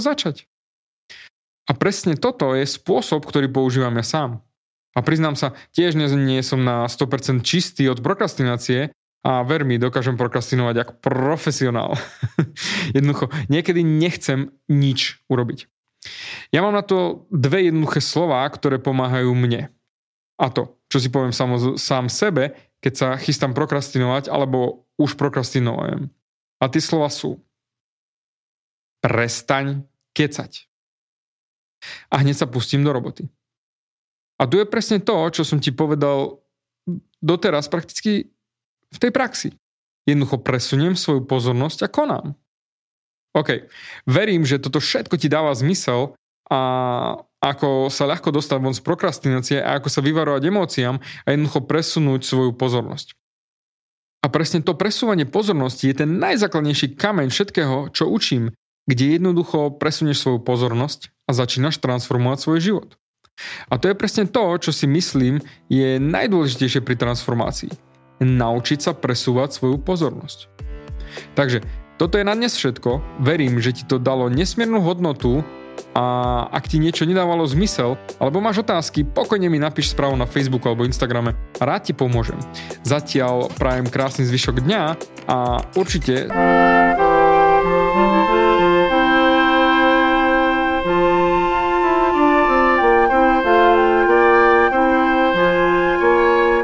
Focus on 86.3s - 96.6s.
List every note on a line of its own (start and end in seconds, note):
86.30 86.96 F3
86.30 86.95 C4
86.30 86.95 A4
86.30 86.97 F5
86.95 87.61 E3
86.95 87.92 G4
86.95 92.12 C5
86.95 87.62 G5
87.62 87.93 F3
87.62 88.89 A5
87.93 88.25 G3
87.93 88.09 F4
88.09 88.25 E4
88.25 88.57 A3
88.25 88.88 F4
88.57 88.88 F3
88.88 90.82 C4
88.88 90.82 E4
88.88 90.82 G5
90.83 91.48 F3
90.83 93.09 F4
90.83 92.77 A5
91.48 91.80 F4
91.82 92.14 E4
92.13 92.46 D4
92.13 93.08 D5
92.47 92.79 C4
92.77 93.10 A#3
92.77 93.41 G5
93.08 93.42 C4
93.08 93.43 E4
93.08 94.05 C5
93.43 94.06 A3
93.43 94.72 F4
93.43 93.75 F5
93.75 95.36 G5
94.06 94.70 A#3
94.06 94.71 D5
94.70 95.33 C4
94.70 95.35 E4
94.70 95.99 C5
95.33 95.97 F3
95.33 96.64 F4
95.33 96.64 G#5
95.99 96.64 A#3
95.99 96.63 C#5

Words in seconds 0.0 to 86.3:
začať. A presne toto je spôsob, ktorý používam ja sám. A priznám sa, tiež nie, som na 100% čistý od prokrastinácie a ver mi, dokážem prokrastinovať ako profesionál. Jednoducho, niekedy nechcem nič urobiť. Ja mám na to dve jednoduché slova, ktoré pomáhajú mne. A to, čo si poviem sám, sám sebe, keď sa chystám prokrastinovať, alebo už prokrastinujem. A tie slova sú prestaň kecať. A hneď sa pustím do roboty. A tu je presne to, čo som ti povedal doteraz prakticky v tej praxi. Jednoducho presuniem svoju pozornosť a konám. OK, verím, že toto všetko ti dáva zmysel a ako sa ľahko dostať von z prokrastinácie a ako sa vyvarovať emóciám a jednoducho presunúť svoju pozornosť. A presne to presúvanie pozornosti je ten najzákladnejší kameň všetkého, čo učím, kde jednoducho presunieš svoju pozornosť a začínaš transformovať svoj život. A to je presne to, čo si myslím je najdôležitejšie pri transformácii. Naučiť sa presúvať svoju pozornosť. Takže toto je na dnes všetko. Verím, že ti to dalo nesmiernu hodnotu a ak ti niečo nedávalo zmysel, alebo máš otázky, pokojne mi napíš správu na Facebooku alebo Instagrame. Rád ti pomôžem. Zatiaľ prajem krásny zvyšok dňa a určite